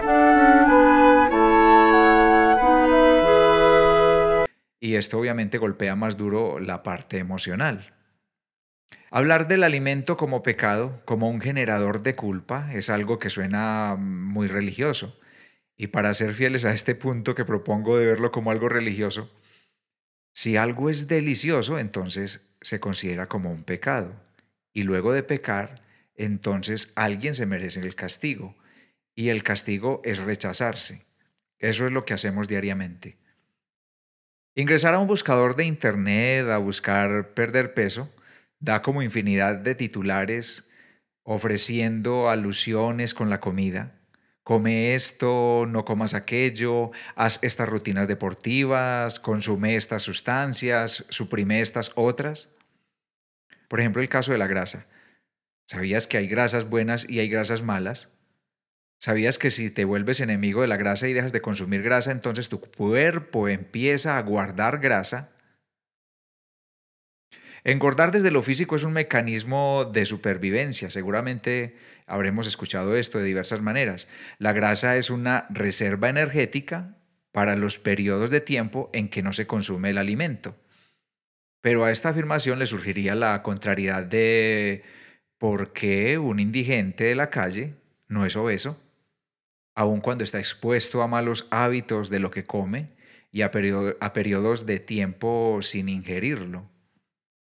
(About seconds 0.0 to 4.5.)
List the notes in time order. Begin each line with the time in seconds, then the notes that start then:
0.00 D4 A4 F#5
0.34 C#4
0.65 B3 B4 G#5
1.28 A3 E4 C#5 A5
1.91 F#5
2.56 B3 D#4 B4
2.90 E5
3.21 E3 G#4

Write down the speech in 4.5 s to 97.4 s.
y esto obviamente golpea más duro la parte emocional. Hablar del alimento como pecado, como un generador de culpa, es algo que suena muy religioso. Y para ser fieles a este punto que propongo de verlo como algo religioso, si algo es delicioso, entonces se considera como un pecado. Y luego de pecar, entonces alguien se merece el castigo. Y el castigo es rechazarse. Eso es lo que hacemos diariamente. Ingresar a un buscador de Internet a buscar perder peso da como infinidad de titulares ofreciendo alusiones con la comida. Come esto, no comas aquello, haz estas rutinas deportivas, consume estas sustancias, suprime estas otras. Por ejemplo, el caso de la grasa. ¿Sabías que hay grasas buenas y hay grasas malas? ¿Sabías que si te vuelves enemigo de la grasa y dejas de consumir grasa, entonces tu cuerpo empieza a guardar grasa? Engordar desde lo físico es un mecanismo de supervivencia. Seguramente habremos escuchado esto de diversas maneras. La grasa es una reserva energética para los periodos de tiempo en que no se consume el alimento. Pero a esta afirmación le surgiría la contrariedad de por qué un indigente de la calle no es obeso aun cuando está expuesto a malos hábitos de lo que come y a, periodos de tiempo sin ingerirlo.